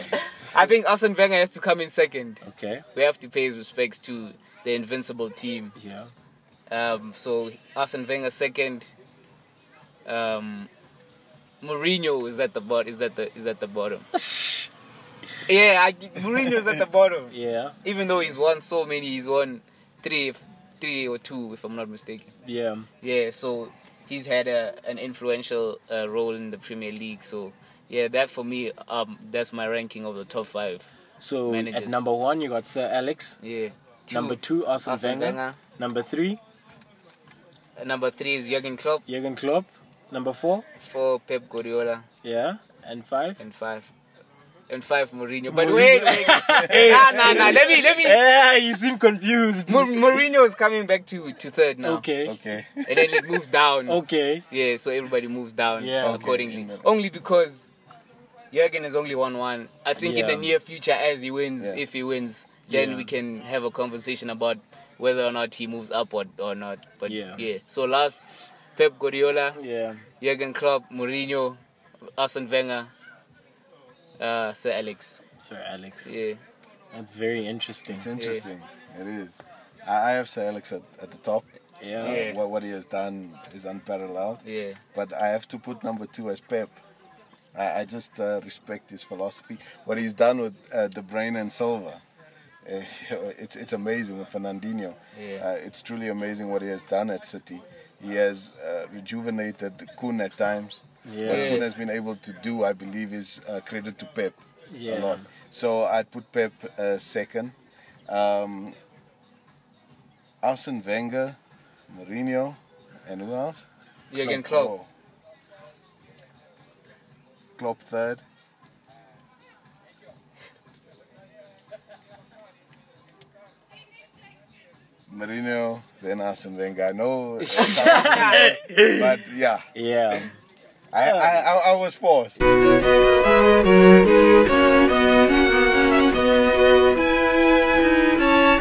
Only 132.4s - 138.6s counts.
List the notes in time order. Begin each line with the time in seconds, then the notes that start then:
132.40 B2 D#4 F#4 B4
132.61 E4 C#5
132.81 B3 F#4 B4 D#5
133.03 A#3
133.23 G#3 G#4 E5
133.41 D#5
133.62 F#3 F#4 A#4 C#5
134.04 G#3 D#4 G#4 B4
134.46 A#3 C#4 F#4 C#5
134.88 B3 D#5
135.27 A#3 C#4 F#5
135.50 B3
135.72 C#4
135.91 E5
136.00 F#5
136.12 B3 D#5
136.53 F#4 B4
136.95 E4 G#5
137.81 D#4
138.17 C#4 C#5 A5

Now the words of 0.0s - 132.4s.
I think Arsene Wenger has to come in second. Okay. We have to pay his respects to the invincible team. Yeah. Um, so Arsene Wenger second. Um, Mourinho is at the bottom. Is at the is at the bottom. yeah, I, Mourinho is at the bottom. Yeah. Even though he's won so many, he's won three, three or two, if I'm not mistaken. Yeah. Yeah, so he's had a, an influential uh, role in the Premier League. So yeah, that for me, um, that's my ranking of the top five. So at number one, you got Sir Alex. Yeah. Number two, Arsene, Arsene Wenger. Wenger. Number three, Uh, Number three is Jurgen Klopp. Jurgen Klopp. Number four, Four, Pep Guardiola. yeah, and five. and five. And five Mourinho. But Mourinho. wait, wait. nah, nah, nah. Let me, let me. Yeah, you seem confused. Mou- Mourinho is coming back to, to third now. Okay. Okay. And then it moves down. Okay. Yeah, so everybody moves down Yeah. Okay, accordingly. in the- Only because Jurgen has only won one. I think in the near future, as he wins, Yeah. if he wins, then Yeah. we can have a conversation about whether or not he moves upward or not. But Yeah. yeah. So last, Pep Guardiola, Yeah. Jurgen Klopp, Mourinho, Arsene Wenger, uh, Sir Alex. Sir Alex. Yeah. That's very interesting. It's interesting. It is. I I have Sir Alex at, at the top. Yeah. Uh, Yeah. what, what he has done is unparalleled. Yeah. But I have to put number two as Pep. I, I just uh, respect his philosophy. What he's done with uh, De Bruyne and Silva, uh, it's it's amazing with Fernandinho. Yeah. Uh, it's truly amazing what he has done at City. He has uh, rejuvenated Kun at times. What Yeah. Kun has been able to do, I believe, is uh, credit to Pep Yeah. a lot. So I'd put Pep uh, second. Um, Arsene Wenger, Mourinho, and who else? Jurgen Klopp. Oh. Klopp third. Mourinho, then Arsene Wenger. I know, it sounds weird, but yeah, Yeah. I, I, I, I was forced.